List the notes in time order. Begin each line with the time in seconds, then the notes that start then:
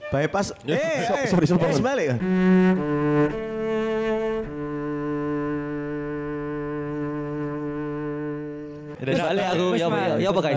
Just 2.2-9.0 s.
2.20 F#3
2.76 D3
3.30 A3
4.45 D3